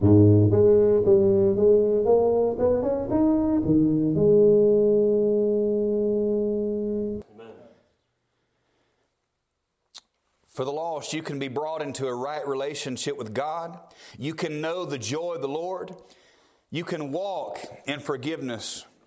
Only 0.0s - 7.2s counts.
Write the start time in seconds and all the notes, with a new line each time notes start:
0.00 G#2
0.50 G#3
1.05 G3
1.56 G#3
2.05 A#3
2.59 B3
2.82 C#4
3.10 D#4
3.65 D#3
4.15 G#3